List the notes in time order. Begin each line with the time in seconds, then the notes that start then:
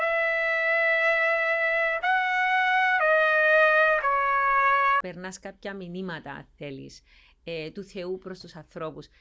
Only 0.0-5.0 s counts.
0.00 E5
2.02 F#5
3.00 D#5
4.02 C#5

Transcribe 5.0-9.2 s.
Περνάς κάποια μηνύματα, αν θέλεις, ε, του Θεού προς τους ανθρώπους.